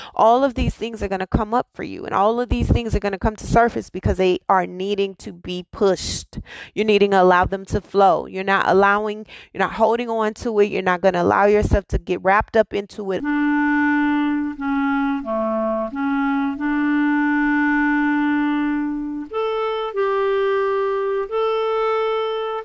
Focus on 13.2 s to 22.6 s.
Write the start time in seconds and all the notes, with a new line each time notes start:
13.20 D4
14.56 C#4
15.22 A3
15.91 C#4
16.56 D4
19.30 A4
19.93 G4
21.28 A4